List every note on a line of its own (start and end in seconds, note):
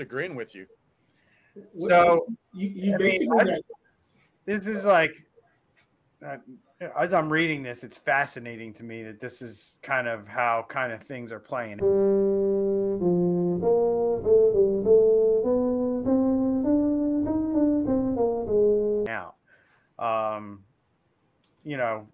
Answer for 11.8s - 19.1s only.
11.80 13.00 G3
13.00 13.60 F3
13.62 14.22 A#3
14.23 14.53 A3
14.53 14.83 G3
14.84 15.43 A3
15.43 16.04 B3
16.05 16.63 C4
16.63 17.24 D4
17.25 17.54 D#4
17.54 17.84 D4
17.86 18.16 C4
18.16 18.46 A#3
18.46 19.06 G#3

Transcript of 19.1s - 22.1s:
out. Um, you know,